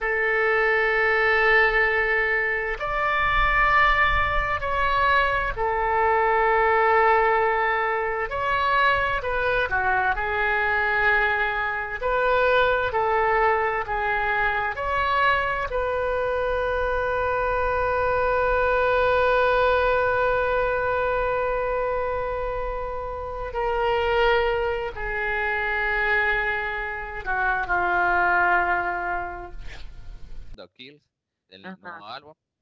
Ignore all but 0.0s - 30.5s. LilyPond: \new Staff \with { instrumentName = "oboe" } { \time 4/4 \tempo 4 = 65 a'2. d''4~ | d''4 cis''4 a'2~ | a'4 cis''4 b'8 fis'8 gis'4~ | gis'4 b'4 a'4 gis'4 |
cis''4 b'2.~ | b'1~ | b'4. ais'4. gis'4~ | gis'4. fis'8 f'2 | }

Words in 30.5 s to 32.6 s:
de Kills, del nuevo álbum,